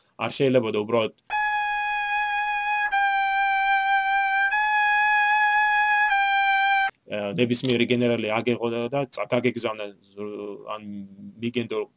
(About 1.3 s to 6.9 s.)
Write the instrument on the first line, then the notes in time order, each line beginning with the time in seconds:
trumpet
1.30 G#5
2.91 G5
4.51 G#5
6.09 G5